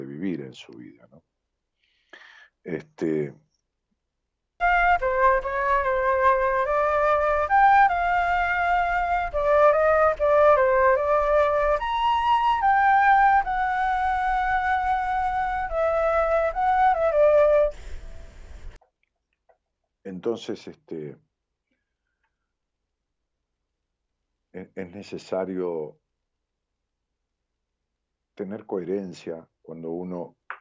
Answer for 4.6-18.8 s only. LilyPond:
\new Staff \with { instrumentName = "flute" } { \time 4/4 \tempo 4 = 146 f''4 c''4 cis''4 c''4~ | c''4 d''2 g''4 | f''2.~ f''8 d''8~ | d''8 dis''4 d''4 c''4 d''8~ |
d''4. ais''2 g''8~ | g''4. fis''2~ fis''8~ | fis''2. e''4~ | e''4 fis''4 e''8 d''4. | }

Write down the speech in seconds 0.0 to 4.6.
de vivir en su vida. Este,